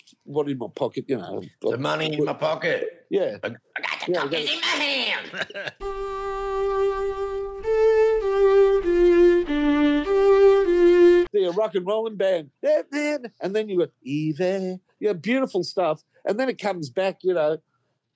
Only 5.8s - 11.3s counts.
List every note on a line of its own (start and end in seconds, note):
5.80 7.62 G4
7.63 8.21 A4
8.21 8.81 G4
8.84 9.44 F4
9.47 10.05 D4
10.05 10.64 G4
10.64 11.25 F4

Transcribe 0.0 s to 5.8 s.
what in my pocket, you know. the money in my pocket. Yeah. I, got the Yeah, yeah. in my hand.